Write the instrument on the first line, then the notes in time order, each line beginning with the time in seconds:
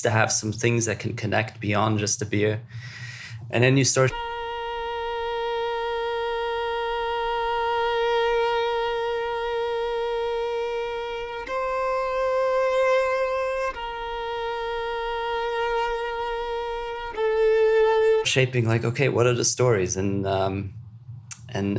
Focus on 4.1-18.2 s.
violin
4.10 A#4
11.47 C5
13.74 A#4
17.15 A4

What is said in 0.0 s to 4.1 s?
to have some things that can connect beyond just the beer. And then you start